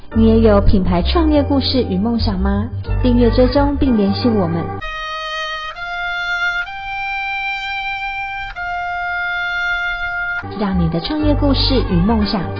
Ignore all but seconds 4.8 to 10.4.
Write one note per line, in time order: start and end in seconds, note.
4.80 5.74 D#5
5.74 6.65 F5
6.65 8.53 G5
8.55 10.42 F5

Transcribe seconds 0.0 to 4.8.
你也有品牌创业故事与梦想吗？订阅追踪并联系我们，